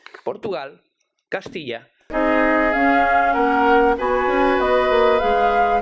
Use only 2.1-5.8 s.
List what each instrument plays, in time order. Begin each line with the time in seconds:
2.10 bassoon C4, clarinet D#4, oboe G#4, flute D#5
2.73 clarinet C#4, bassoon C#4, flute F5
3.32 bassoon A#3, oboe A#4, flute F#5
3.97 bassoon B3, clarinet F#4, oboe B4, flute G#5
4.27 bassoon C#4
4.59 bassoon B3, flute D#5
4.89 bassoon A#3
5.19 bassoon G#3, clarinet G#4, flute F5